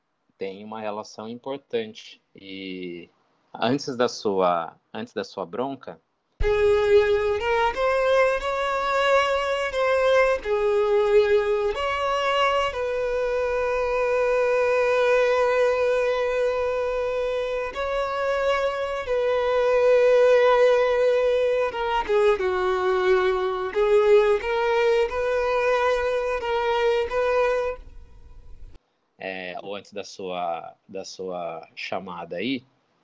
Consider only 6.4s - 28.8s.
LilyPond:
\new Staff \with { instrumentName = "violin" } { \time 4/4 \tempo 4 = 90 gis'4. ais'8 c''4 cis''4~ | cis''4 c''4 gis'2 | cis''4. b'2~ b'8~ | b'1~ |
b'4 cis''2 b'4~ | b'2. ais'8 gis'8 | fis'2 gis'4 ais'4 | b'2 ais'4 b'4 | }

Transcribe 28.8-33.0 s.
é, ou antes da sua, da sua chamada aí,